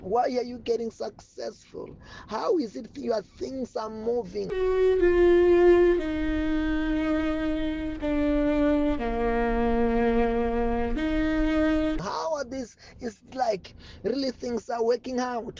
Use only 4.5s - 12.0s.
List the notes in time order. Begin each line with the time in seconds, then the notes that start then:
4.50 F#4
5.00 F4
5.98 D#4
8.00 D4
8.98 A#3
10.96 D#4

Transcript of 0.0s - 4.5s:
Why are you getting successful? How is it your things are moving?